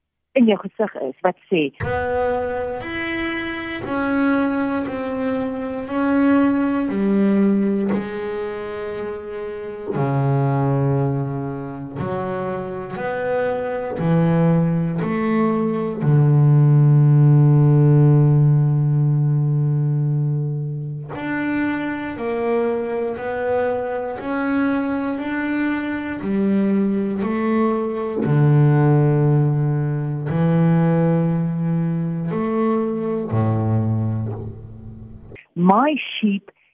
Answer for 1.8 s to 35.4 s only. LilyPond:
\new Staff \with { instrumentName = "double bass" } { \time 4/4 \tempo 4 = 59 b4 e'4 cis'4 c'4 | cis'4 g4 gis2 | cis2 fis4 b4 | e4 a4 d2~ |
d2. d'4 | ais4 b4 cis'4 d'4 | g4 a4 d2 | e2 a4 a,4 | }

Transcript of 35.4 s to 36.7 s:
my sheep